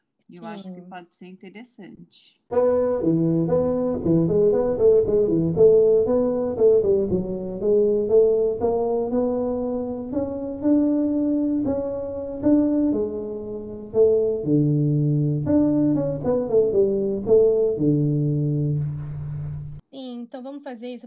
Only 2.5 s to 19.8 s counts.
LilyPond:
\new Staff \with { instrumentName = "tuba" } { \time 4/4 \tempo 4 = 118 b4 e4 b4 e8 gis8 | b8 a8 gis8 e8 a4 b4 | a8 g8 fis4 gis4 a4 | ais4 b2 cis'4 |
d'2 cis'4. d'8~ | d'8 gis2 a4 d8~ | d4. d'4 cis'8 b8 a8 | g4 a4 d2 | }